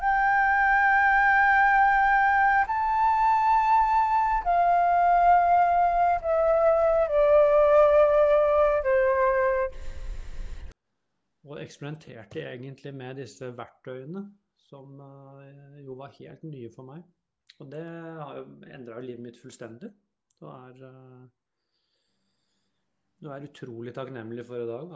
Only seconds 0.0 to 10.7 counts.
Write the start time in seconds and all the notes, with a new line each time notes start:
0.00 G5
2.67 A5
4.44 F5
6.21 E5
7.07 D5
8.83 C5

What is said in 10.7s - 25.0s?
og eksperimenterte egentlig med disse verktøyene som eh, jo var helt nye for meg. Og det har jo endra livet mitt fullstendig. det er, eh, jeg er utrolig takknemlig for i dag.